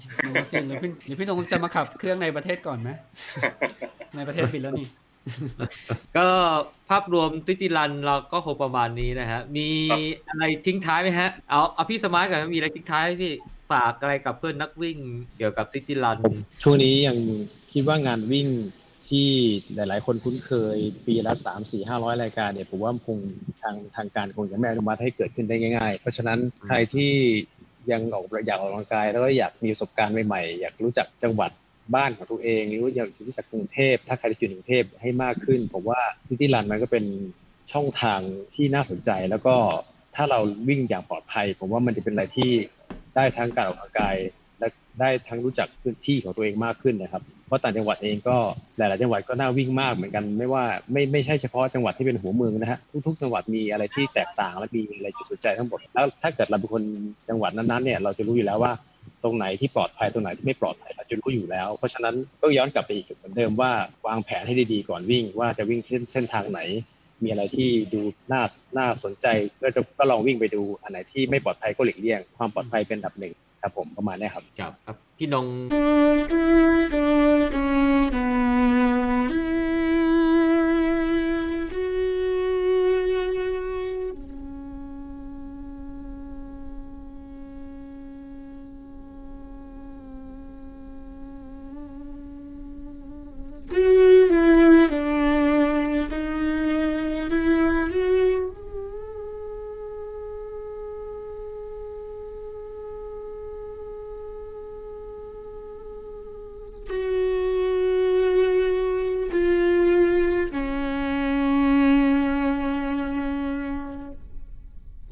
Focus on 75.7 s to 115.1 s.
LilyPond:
\new Staff \with { instrumentName = "viola" } { \time 4/4 \tempo 4 = 50 d'8 e'8 d'8 cis'8 b4 e'4~ | e'4 fis'2 cis'4~ | cis'1~ | cis'2. fis'8 e'8 |
d'4 dis'4 e'8 fis'8 gis'4~ | gis'1~ | gis'2 fis'2 | f'4 cis'2. | }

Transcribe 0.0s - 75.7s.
อืมเอาสิหรือพี่หรือพี่ตรงจะมาขับเครื่องในประเทศก่อนไหมในประเทศปิดแล้วนี่ก็ภาพรวมติติรันเราก็คงประมาณนี้นะฮะ มีอะไรทิ้งท้ายไหมฮะ เอาเอาพี่สมาร์ทก่อนมีอะไรทิ้งท้ายไหมพี่ฝากอะไรกับเพื่อนนักวิ่งเกี่ยวกับซิติรันช่วงนี้ยังคิดว่างานวิ่งที่หลาย ๆ คนคุ้นเคยปีละสามสี่ห้าร้อยรายการเนี่ยผมว่าคงทางทางการคงจะไม่อนุมัติให้เกิดขึ้นได้ง่าย ๆ เพราะฉะนั้นใครที่ยังออกอยากออกกำลังกาย แล้วก็อยากมีประสบการณ์ใหม่ๆอยากรู้จักจังหวัดบ้านของตัวเองหรือว่าอยากรู้จักกรุงเทพถ้าใครจะอยู่ในกรุงเทพให้มากขึ้นผมว่าซิตี้รันมันก็เป็นช่องทางที่น่าสนใจแล้วก็ถ้าเราวิ่งอย่างปลอดภัย ผมว่ามันจะเป็นอะไรที่ได้ทั้งการออกกำลังกายและได้ทั้งรู้จักพื้นที่ของตัวเองมากขึ้นนะครับราะต่างจังหวัดเองก็หลาย ๆ จังหวัดก็น่าวิ่งมากเหมือนกัน ไม่ว่าไม่ไม่ใช่เฉพาะจังหวัดที่เป็นหัวเมืองนะฮะทุก ๆ จังหวัดมีอะไรที่แตกต่างและมีอะไรจุดสนใจทั้งหมดแล้วถ้าเกิดเราเป็นคนจังหวัดนั้นๆเนี่ยเราจะรู้อยู่แล้วว่าตรงไหนที่ปลอดภัยตรงไหนที่ไม่ปลอดภัยเราจะรู้อยู่แล้ว เพราะฉะนั้นก็ย้อนกลับไปอีกเหมือนเดิมว่าวางแผนให้ดี ๆ ก่อนวิ่ง ว่าจะวิ่งเส้นเส้นทางไหนมีอะไรที่ดูน่าน่าสนใจก็จะก็ลองวิ่งไปดูอันไหนที่ไม่ปลอดภัยก็หลีกเลี่ยง ความปลอดภัยเป็นอันดับหนึ่งครับผมประมาณเนี้ครับครับพี่นง